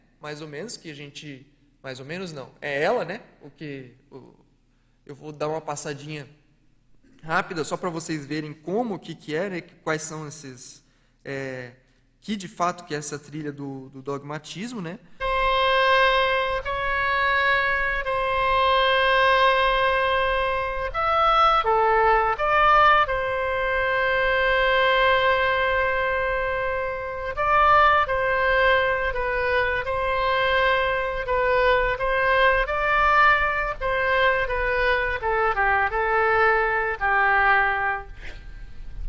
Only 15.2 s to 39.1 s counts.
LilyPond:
\new Staff \with { instrumentName = "oboe" } { \time 4/4 \tempo 4 = 84 c''2 cis''2 | c''1 | e''4 a'4 d''4 c''4~ | c''1~ |
c''4 d''4 c''4. b'8~ | b'8 c''2 b'4 c''8~ | c''8 d''4. c''4 b'4 | a'8 g'8 a'4. g'4. | }